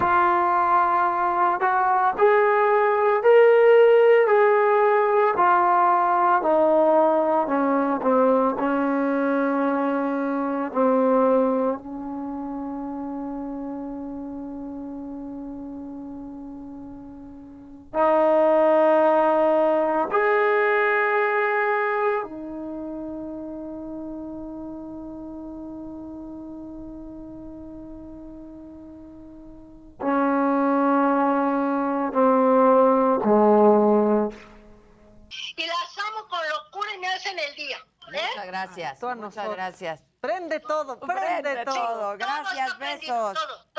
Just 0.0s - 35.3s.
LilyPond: \new Staff \with { instrumentName = "trombone" } { \time 4/4 \tempo 4 = 56 f'4. fis'8 gis'4 ais'4 | gis'4 f'4 dis'4 cis'8 c'8 | cis'2 c'4 cis'4~ | cis'1~ |
cis'8. dis'2 gis'4~ gis'16~ | gis'8. dis'2.~ dis'16~ | dis'1 | cis'2 c'4 gis4 | }